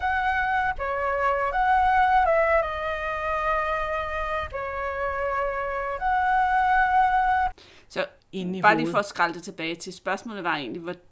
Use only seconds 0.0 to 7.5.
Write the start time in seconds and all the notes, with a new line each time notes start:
0.00 F#5
0.78 C#5
1.52 F#5
2.25 E5
2.61 D#5
4.52 C#5
5.98 F#5